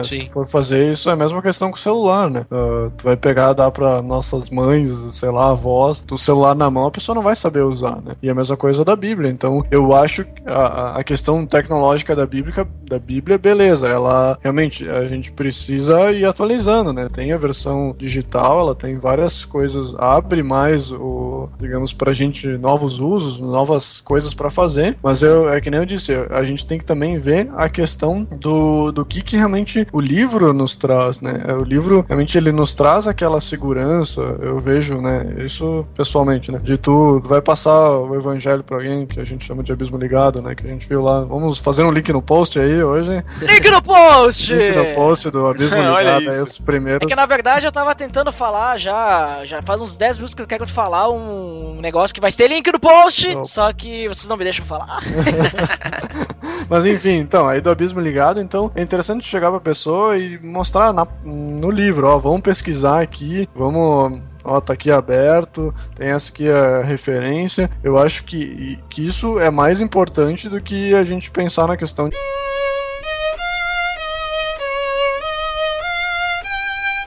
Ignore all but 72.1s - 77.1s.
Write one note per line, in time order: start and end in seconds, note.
72.13 73.03 C#5
73.03 73.33 D#5
73.38 73.96 F5
73.96 74.58 D#5
74.59 75.20 C#5
75.20 75.80 D#5
75.80 76.42 F5
76.43 77.05 G5